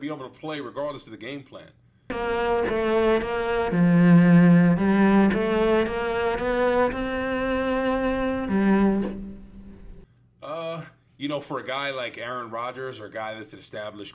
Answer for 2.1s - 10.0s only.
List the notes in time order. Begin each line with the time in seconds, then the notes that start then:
2.10 A#3
2.68 A3
3.21 A#3
3.71 F3
4.77 G3
5.33 A3
5.86 A#3
6.38 B3
6.91 C4
8.48 G3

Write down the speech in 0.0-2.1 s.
be able to play regardless of the game plan."